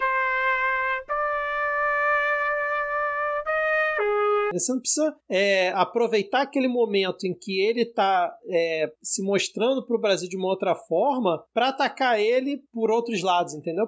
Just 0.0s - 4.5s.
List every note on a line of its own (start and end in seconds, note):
0.00 1.05 C5
1.08 3.45 D5
3.45 3.98 D#5
3.98 4.51 G#4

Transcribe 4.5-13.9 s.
Né? Você não precisa é, aproveitar aquele momento em que ele tá é, se mostrando pro Brasil de uma outra forma para atacar ele por outros lados, entendeu?